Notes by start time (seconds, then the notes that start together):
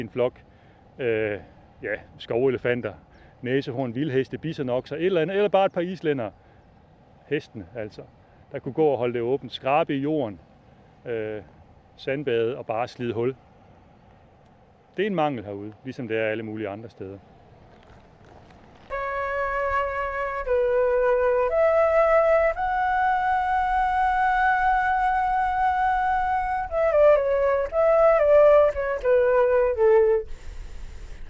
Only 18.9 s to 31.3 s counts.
18.90 C#5
20.46 B4
21.49 E5
22.55 F#5
26.69 E5
26.91 D5
27.15 C#5
27.71 E5
28.19 D5
28.73 C#5
29.02 B4
29.75 A4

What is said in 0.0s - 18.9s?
en flok øh, ja, skovelefanter, næsehorn, vildheste, bisonokser, et eller andet, eller bare et par islænder, hestene altså, der kunne gå og holde det åbent, skrabe i jorden, øh, sandbade og bare slide hul. Det er en mangel herude, ligesom det er alle mulige andre steder.